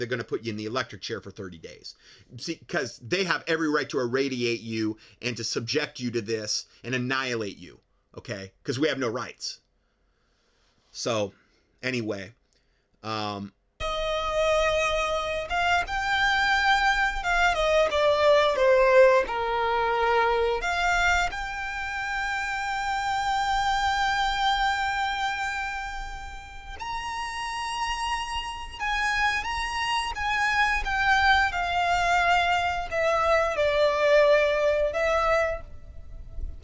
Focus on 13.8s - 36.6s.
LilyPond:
\new Staff \with { instrumentName = "violin" } { \time 4/4 \tempo 4 = 88 dis''2~ dis''8 f''8 g''4~ | g''4 f''8 dis''8 d''4 c''4 | ais'2 f''4 g''4~ | g''1~ |
g''2. ais''4~ | ais''2 gis''4 ais''4 | gis''4 g''4 f''2 | e''4 d''2 e''4 | }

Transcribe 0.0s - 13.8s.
they're going to put you in the electric chair for 30 days. See, because they have every right to irradiate you and to subject you to this and annihilate you, okay? Because we have no rights. So, anyway. Um,